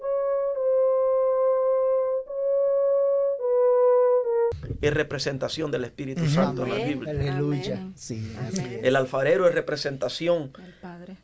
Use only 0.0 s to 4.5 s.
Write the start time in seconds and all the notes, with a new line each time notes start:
0.00 C#5
0.55 C5
2.26 C#5
3.39 B4
4.24 A#4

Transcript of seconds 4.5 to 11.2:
es representación del Espíritu. Santo en la. Biblia. Aleluya. Sí. El alfarero es representación Padre.